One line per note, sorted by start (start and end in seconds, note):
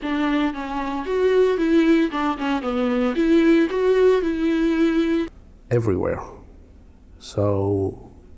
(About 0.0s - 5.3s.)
0.02 0.53 D4
0.53 1.05 C#4
1.05 1.57 F#4
1.57 2.10 E4
2.11 2.37 D4
2.37 2.61 C#4
2.61 3.14 B3
3.15 3.68 E4
3.70 4.21 F#4
4.21 5.27 E4